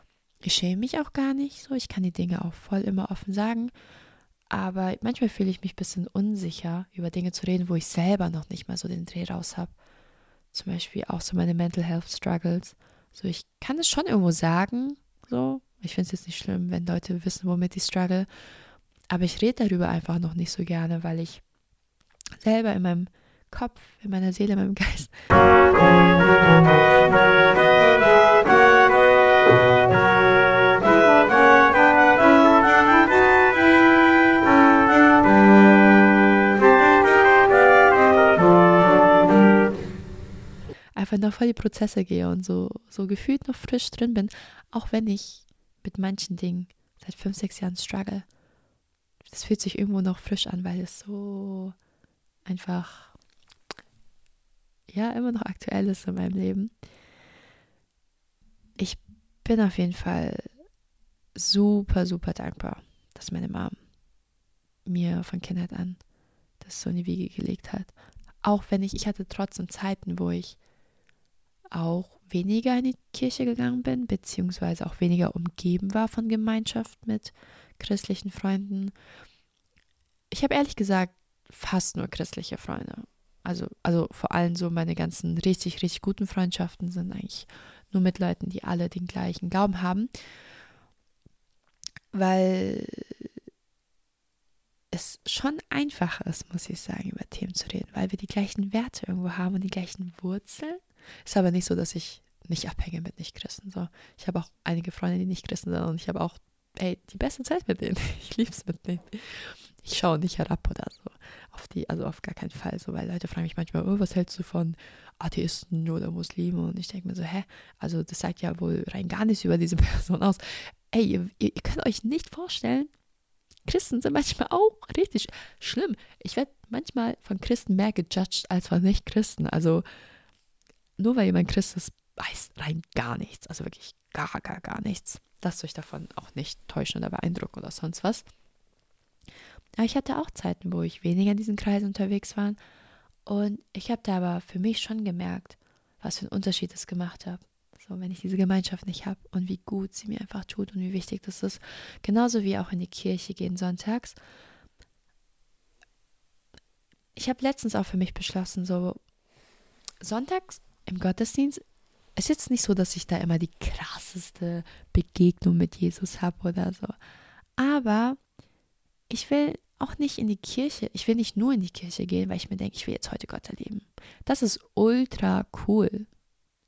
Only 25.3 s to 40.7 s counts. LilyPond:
<<
  \new Staff \with { instrumentName = "clarinet" } { \time 4/4 \tempo 4 = 133 fis'4 cis''2 dis''4 | cis''4 dis''4 e''4 fis''4 | dis''2~ dis''16 cis''4.~ cis''16~ | cis''16 e''4 fis''4 g''8 fis''8 e''8.~ |
e''16 fis''8 g''8 a''4 g''4.~ g''16~ | g''4~ g''16 fis''8. g''2~ | g''4 a''4 g''4 f''4 | dis''4 d''2 ais'4 | }
  \new Staff \with { instrumentName = "trumpet" } { \time 4/4 cis'4 gis'4 ais'4 b'4 | ais'4 b'2 cis''4 | b'2~ b'16 ais'4.~ ais'16~ | ais'16 b'4 cis''4 b'4. a'16~ |
a'4~ a'16 b'2~ b'8.~ | b'16 a'4.~ a'16 b'2~ | b'4 c''4 ais'8 c''8 d''4 | c''8 ais'8 a'2 g'4 | }
  \new Staff \with { instrumentName = "saxophone" } { \time 4/4 ais4 cis'4 fis'2~ | fis'2 gis'4 fis'4~ | fis'1~ | fis'16 e'8 d'8 cis'4 d'4 e'8.~ |
e'16 d'8 e'8 fis'4 e'4.~ e'16~ | e'4~ e'16 d'2~ d'8.~ | d'4 g'2.~ | g'4 f'4 d'2 | }
  \new Staff \with { instrumentName = "double bass" } { \time 4/4 fis4 f4 fis8 e8 dis8 b8 | fis4 b8 ais8 gis4 ais4 | b4~ b16 b,4 fis4.~ fis16~ | fis16 gis4 ais4 b4 cis'8.~ |
cis'16 d'4 dis'4 e'4.~ e'16~ | e'16 cis'4 d'8. g2~ | g4 c'8 d'8 dis'4 b4 | c'4 f4 fis4 g4 | }
>>